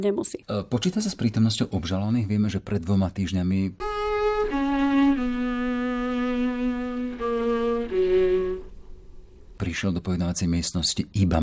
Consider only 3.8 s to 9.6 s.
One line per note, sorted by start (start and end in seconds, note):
3.80 4.47 G#4
4.50 5.16 C#4
5.16 7.18 B3
7.19 7.87 A#3
7.91 8.58 F#3